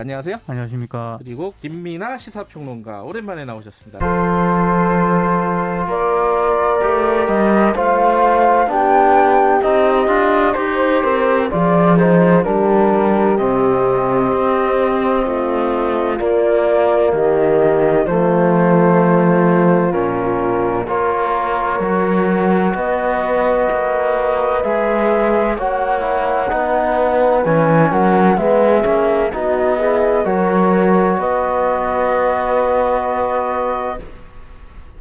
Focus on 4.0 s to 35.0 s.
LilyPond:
<<
  \new Staff \with { instrumentName = "flute" } { \time 4/4 \tempo 4 = 64 c''2 d''4. dis''8 | f''4 g''4 dis''4 c''4 | d''8 c''8 ais'4 dis''2~ | dis''4 d''4 dis''4 c''4~ |
c''4 ais'4 cis''2 | dis''2 e''4 fis''4~ | fis''4 gis''8 fis''8 e''4 dis''4 | cis''4 dis''2. | }
  \new Staff \with { instrumentName = "horn" } { \time 4/4 a'2 ais'2 | c''4 g'2 c''8 ais'8 | gis'4 g'2. | f'2 g'4 f'4~ |
f'2 ais'2 | b'2. cis''4 | b'4. ais'8 gis'4 fis'8 gis'8 | ais'4 b'2. | }
  \new Staff \with { instrumentName = "trombone" } { \time 4/4 f'2. g'4 | f'4 d'4 dis'8 f'8 g'4 | f'8 dis'8 d'4 c'2~ | c'4 ais2 a4~ |
a4 cis'4 f'4 fis'4~ | fis'2 gis'4 fis'8 e'8 | dis'4 cis'4 b8 cis'8 dis'8 e'8 | fis'1 | }
  \new Staff \with { instrumentName = "cello" } { \time 4/4 f2 ais4 a8 g8 | a4 b4 c'8 d'8 dis'8 c'8 | f4 g4 c4 c'4 | a4 ais4 dis4 f4~ |
f4 ais,4 ais4 fis4 | b4 ais4 gis4 ais4 | b4 e8 fis8 gis8 ais8 b4 | fis4 b2. | }
>>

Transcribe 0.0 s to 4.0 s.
안녕하세요. 안녕하십니까. 그리고 김민하 시사평론가 오랜만에 나오셨습니다.